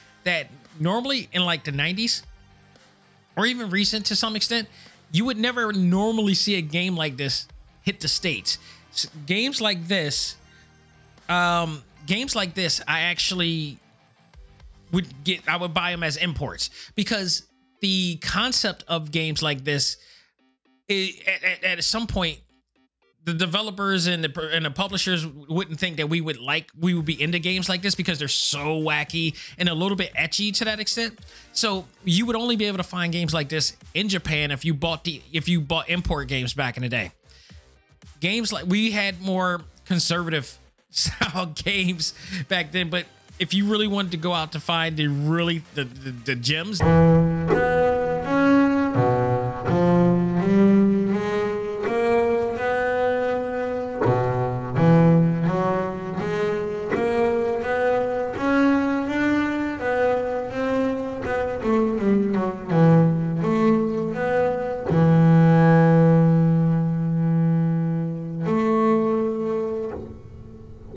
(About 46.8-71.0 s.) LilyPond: \new Staff \with { instrumentName = "double bass" } { \time 4/4 \tempo 4 = 83 e4 b4 cis'4 b,4 | f4 g4 gis4 ais4 | b2 b,4 e4 | fis4 gis4 ais4 b4 |
cis'4 d'4 b4 c'4 | b8 a8 g8 fis8 e4 a4 | b4 e2.~ | e2 a2 | }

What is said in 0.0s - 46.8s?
that normally in like the 90s or even recent to some extent, you would never normally see a game like this hit the states. games like this, um, games like this, I actually would get. I would buy them as imports because the concept of games like this, it, at, at, at some point, the developers and the and the publishers wouldn't think that we would like we would be into games like this because they're so wacky and a little bit etchy to that extent. So you would only be able to find games like this in Japan if you bought the if you bought import games back in the day games like we had more conservative style games back then, but if you really wanted to go out to find the really the, the, the gems